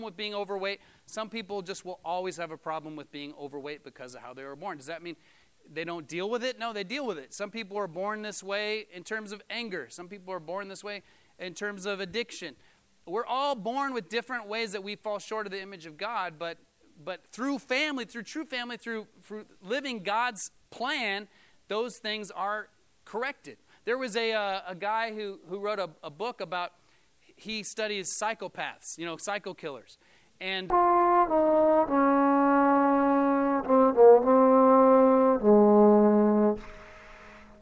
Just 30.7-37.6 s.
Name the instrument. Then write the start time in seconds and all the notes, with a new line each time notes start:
trombone
30.70 F4
31.28 D#4
31.87 C#4
33.64 C4
33.94 A#3
34.22 C4
35.40 G#3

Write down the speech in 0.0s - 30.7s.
with being overweight. Some people just will always have a problem with being overweight because of how they were born. Does that mean they don't deal with it? No, they deal with it. Some people are born this way in terms of anger, some people are born this way in terms of addiction. We're all born with different ways that we fall short of the image of God, but, but through family, through true family, through, through living God's plan, those things are corrected. There was a, uh, a guy who, who wrote a, a book about, he studies psychopaths, you know, psycho killers. And